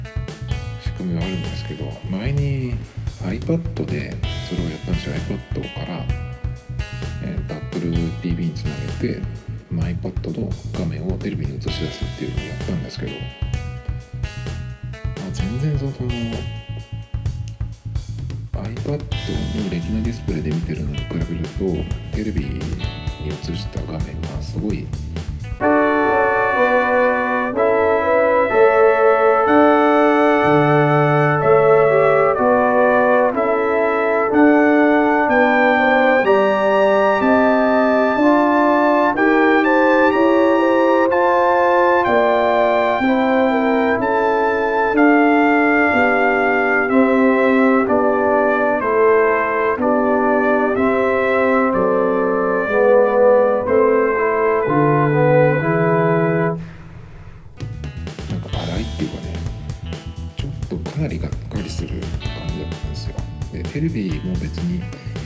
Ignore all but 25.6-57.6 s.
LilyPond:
<<
  \new Staff \with { instrumentName = "trumpet" } { \time 4/4 \tempo 4 = 62 d''2 e''2 | fis''2 e''4 d''4 | e''4 fis''4 g''4 ais''4 | a''2 g''8 a''8 ais''4 |
a''4 g''2 a''4 | f''2 e''4 d''4 | c''4 d''4 e''4 d''4~ | d''4 c''4 b'2 | }
  \new Staff \with { instrumentName = "horn" } { \time 4/4 a'4 b'4 a'8 b'8 cis''4 | d''2 cis''4 b'4 | a'2 b'8 c''8 d''4 | dis''4 d''4 ais'8 c''8 cis''8 c''8~ |
c''4 d''4 c''8 ais'8 a'4~ | a'4 g'2. | a'4 g'2 a'4 | b'4. a'4. gis'4 | }
  \new Staff \with { instrumentName = "trombone" } { \time 4/4 fis'2 e'4 a'4~ | a'2~ a'8 g'8 fis'4 | e'4 d'2 g'4~ | g'4 f'4 g'2 |
f'2 e'2 | d'2 c'4 d'4 | e'4 d'4 c'2 | b4 c'8 e'8 f'8 b8 e'4 | }
  \new Staff \with { instrumentName = "tuba" } { \time 4/4 d'8 cis'8 b4 cis'4 a4 | d'4 d4 a4 b4 | cis'4 d'4 b4 g4 | c'4 d'4 dis'4 e'4 |
f'4 ais4 c'4 cis'4 | d'4 b4 c'4 b4 | a4 b4 c'4 fis4 | gis4 a4 d4 e4 | }
>>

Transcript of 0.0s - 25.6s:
仕組みはあるんですけど前に iPad で それをやったんですよ。iPad から、えー、Apple TV につなげて、まあ、iPad の画面をテレビに映し出すっていうのをやったんですけど、全然その iPad の レティナディスプレイで見てるのに比べるとテレビに映した画面がすごい